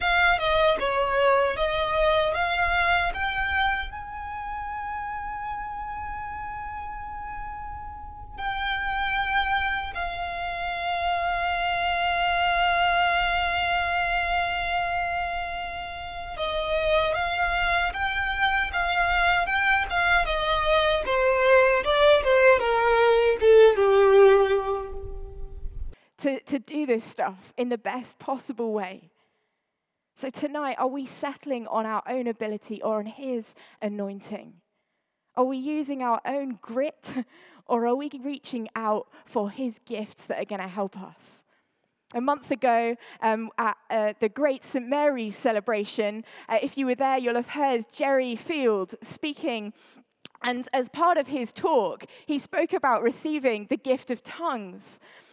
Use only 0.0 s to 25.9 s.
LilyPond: \new Staff \with { instrumentName = "violin" } { \time 4/4 \tempo 4 = 77 f''8 dis''8 cis''4 dis''4 f''4 | g''4 gis''2.~ | gis''2~ gis''8. g''4~ g''16~ | g''8. f''2.~ f''16~ |
f''1~ | f''4 dis''4 f''4 g''4 | f''4 g''8 f''8 dis''4 c''4 | d''8 c''8 ais'4 a'8 g'4. | }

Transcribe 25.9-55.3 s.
to, to do this stuff in the best possible way. So, tonight, are we settling on our own ability or on His anointing? Are we using our own grit or are we reaching out for His gifts that are going to help us? A month ago, um, at uh, the Great St. Mary's celebration, uh, if you were there, you'll have heard Jerry Field speaking and as part of his talk, he spoke about receiving the gift of tongues.